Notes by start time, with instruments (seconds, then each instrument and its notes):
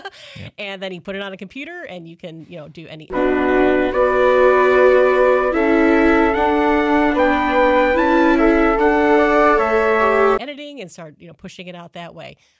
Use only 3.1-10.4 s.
3.10 bassoon B2, viola D4, flute F#4, trumpet B4
3.92 bassoon B3, viola F#4, flute B4, trumpet D5
5.51 bassoon C#4, viola E4, flute A4, trumpet E5
6.33 viola D4, bassoon D4, trumpet F#5
7.13 bassoon B3, flute B4, trumpet G5
7.94 bassoon C#4, viola E4, trumpet A5
8.38 flute A4, trumpet E5
8.78 bassoon D4, viola A4, trumpet F#5
9.17 flute D5
9.57 bassoon A3, flute C#5, trumpet E5
9.99 viola G4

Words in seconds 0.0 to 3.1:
and then you put it on a computer, and you can, you know, do any